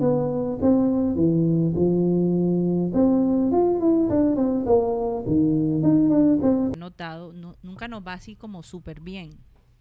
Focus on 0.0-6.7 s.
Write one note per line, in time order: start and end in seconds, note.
0.00 0.58 B3
0.61 1.15 C4
1.15 1.73 E3
1.75 2.91 F3
2.93 3.51 C4
3.51 3.79 F4
3.79 4.09 E4
4.09 4.36 D4
4.36 4.65 C4
4.66 5.24 A#3
5.26 5.82 D#3
5.82 6.09 D#4
6.09 6.38 D4
6.42 6.71 C4